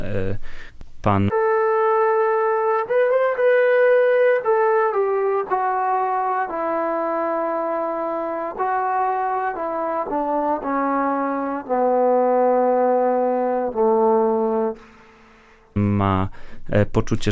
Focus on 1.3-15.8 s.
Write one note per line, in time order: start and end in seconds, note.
1.30 2.85 A4
2.88 3.10 B4
3.10 3.35 C5
3.36 4.40 B4
4.44 4.93 A4
4.93 5.44 G4
5.49 6.48 F#4
6.48 8.55 E4
8.57 9.54 F#4
9.54 10.06 E4
10.09 10.61 D4
10.62 11.65 C#4
11.65 13.72 B3
13.72 14.75 A3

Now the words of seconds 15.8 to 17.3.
ma poczucie,